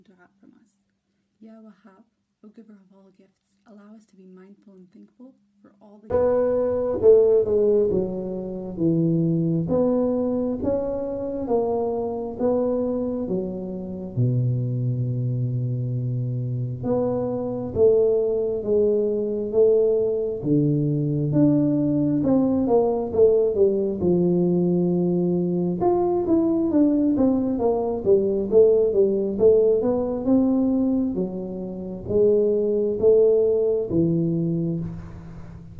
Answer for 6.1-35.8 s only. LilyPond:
\new Staff \with { instrumentName = "tuba" } { \time 4/4 \tempo 4 = 67 b4 a8 gis8 fis4 e4 | b4 cis'4 ais4 b4 | fis4 b,2. | b4 a4 gis4 a4 |
d4 d'4 c'8 ais8 a8 g8 | f2 f'8 e'8 d'8 c'8 | ais8 g8 a8 g8 a8 b8 c'4 | fis4 gis4 a4 e4 | }